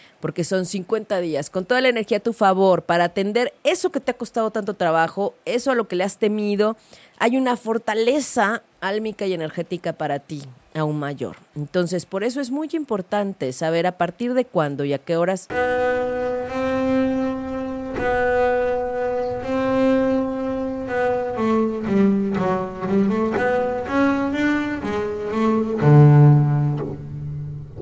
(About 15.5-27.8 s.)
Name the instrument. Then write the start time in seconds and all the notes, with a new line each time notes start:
double bass
15.50 B3
16.48 C4
17.97 B3
19.43 C4
20.88 B3
21.36 A3
21.87 G3
22.38 F#3
22.88 G3
23.09 A3
23.37 B3
23.87 C#4
24.33 D4
24.82 G#3
25.31 A3
25.81 D3